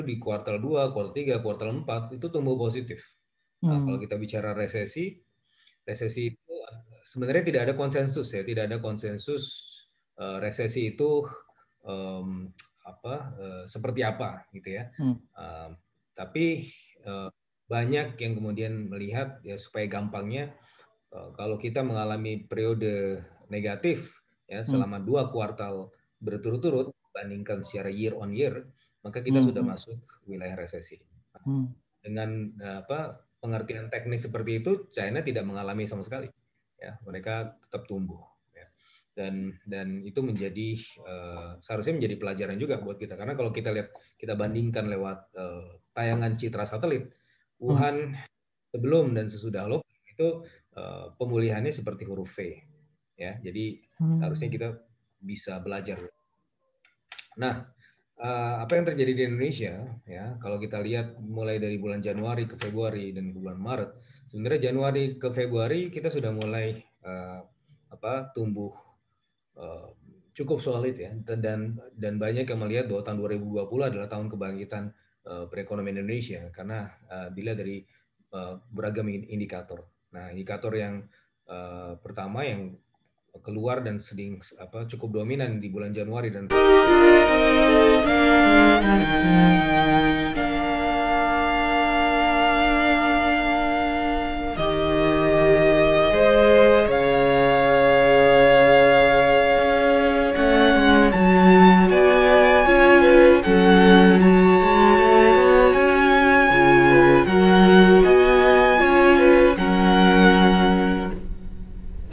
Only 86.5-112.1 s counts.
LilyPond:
<<
  \new Staff \with { instrumentName = "violin" } { \time 4/4 \tempo 4 = 78 dis''2 f''4 g''4~ | g''4 f''2.~ | f''2~ f''8 dis''4.~ | dis''4. f''2~ f''8~ |
f''2 fis''4 a''4 | gis''2 fis''4 a''4~ | a''4 gis''2 fis''4 | gis''2 fis''2 | }
  \new Staff \with { instrumentName = "violin" } { \time 4/4 ais'4. a'8 ais'2~ | ais'1~ | ais'1~ | ais'8 c''4 cis''2~ cis''8~ |
cis''1 | d''4 cis''8 b'8 a'4 cis''4~ | cis''2~ cis''8 b'8 ais'4 | dis''4 cis''8 b'8 ais'2 | }
  \new Staff \with { instrumentName = "viola" } { \time 4/4 g'8 f'8 dis'4 d'4 dis'4~ | dis'4 d'2.~ | d'2~ d'8 g'4.~ | g'8 gis'2.~ gis'8~ |
gis'2 cis'4 fis'4~ | fis'4 f'4 cis'4 fis'4~ | fis'2 f'4 fis'4~ | fis'4 f'4 cis'2 | }
  \new Staff \with { instrumentName = "cello" } { \time 4/4 dis'8 d'8 c'4 ais8 gis8 g16 dis16 f8 | dis4 ais2.~ | ais2~ ais8 dis4.~ | dis8 gis4 cis2~ cis8~ |
cis4 cis'4 a8 gis8 fis4 | b4 cis'4 fis4. gis8 | a8 b8 cis'4 cis4 fis4 | b4 cis'4 fis2 | }
>>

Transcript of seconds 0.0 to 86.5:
di kuartal 2, kuartal 3, kuartal 4 itu tumbuh positif. Nah, hmm. kalau kita bicara resesi, resesi itu sebenarnya tidak ada konsensus ya, tidak ada konsensus uh, resesi itu um, apa uh, seperti apa gitu ya. Hmm. Uh, tapi uh, banyak yang kemudian melihat ya supaya gampangnya uh, kalau kita mengalami periode negatif ya hmm. selama hmm. dua kuartal berturut-turut bandingkan secara year on year maka kita hmm. sudah hmm. masuk wilayah resesi. Hmm. Dengan apa pengertian teknis seperti itu, China tidak mengalami sama sekali. Ya, mereka tetap tumbuh. Ya. Dan dan itu menjadi uh, seharusnya menjadi pelajaran juga buat kita karena kalau kita lihat kita bandingkan lewat uh, tayangan citra satelit, Wuhan hmm. sebelum dan sesudah lockdown itu uh, pemulihannya seperti huruf V. Ya, jadi hmm. seharusnya kita bisa belajar. Nah, uh, apa yang terjadi di Indonesia ya kalau kita lihat mulai dari bulan Januari ke Februari dan bulan Maret sebenarnya Januari ke Februari kita sudah mulai uh, apa tumbuh uh, cukup solid ya dan dan banyak yang melihat bahwa tahun 2020 adalah tahun kebangkitan uh, perekonomian Indonesia karena uh, dilihat dari uh, beragam indikator. Nah, indikator yang uh, pertama yang keluar dan sedang apa cukup dominan di bulan Januari dan